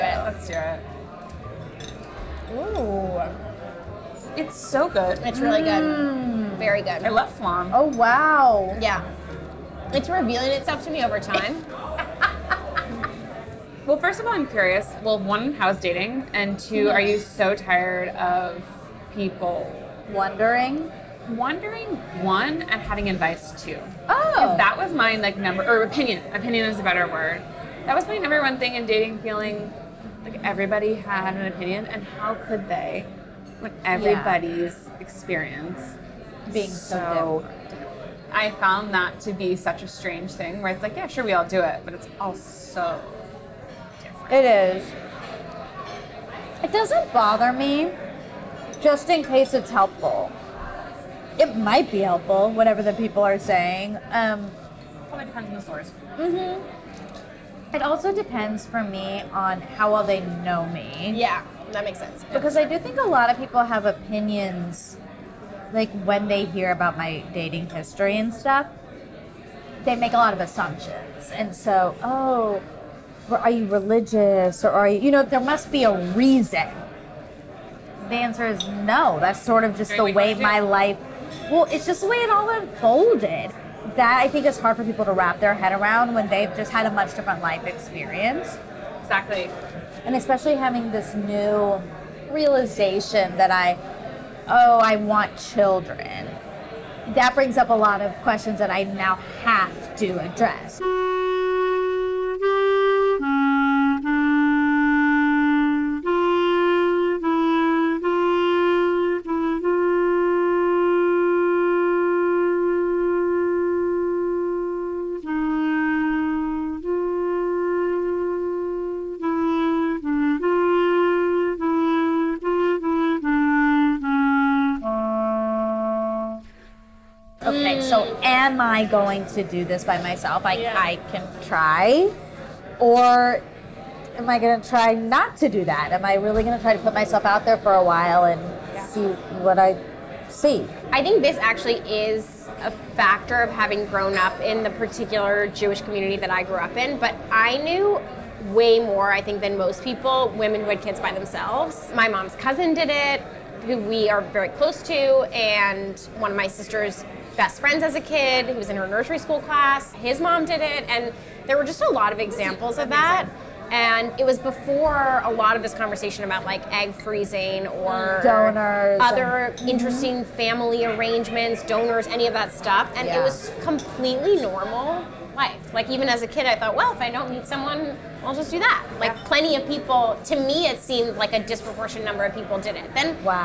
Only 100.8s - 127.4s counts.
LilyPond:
\new Staff \with { instrumentName = "clarinet" } { \time 4/4 \tempo 4 = 75 fis'2 g'4 cis'4 | d'2~ d'8 f'4. | e'4 f'4. e'8 f'4~ | f'1~ |
f'2 dis'2 | f'2. e'4 | d'8 f'4. e'4 f'8 e'8 | d'4 cis'4 a2 | }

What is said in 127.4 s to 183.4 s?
Okay, so mm. am I going to do this by myself? I, I can try, or am I going to try not to do that? Am I really going to try to put myself out there for a while and see what I see? I think this actually is a factor of having grown up in the particular Jewish community that I grew up in, but I knew way more, I think, than most people, women who had kids by themselves. My mom's cousin did it, who we are very close to, and one of my sister's best friends as a kid, who was in her nursery school class, his mom did it, and there were just a lot of examples of that. And it was before a lot of this conversation about like egg freezing or Donors other interesting family arrangements, donors, any of that stuff. And it was completely normal life. Like even as a kid, I thought, well, if I don't meet someone, I'll just do that. Like plenty of people. To me, it seemed like a disproportionate number of people did it. Then Wow.